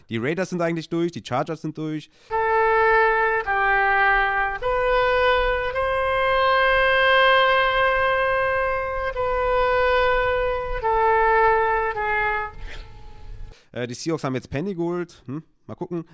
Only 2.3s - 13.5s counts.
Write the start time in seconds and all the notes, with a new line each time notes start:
2.30 A4
3.45 G4
4.61 B4
5.73 C5
9.15 B4
10.82 A4
11.95 G#4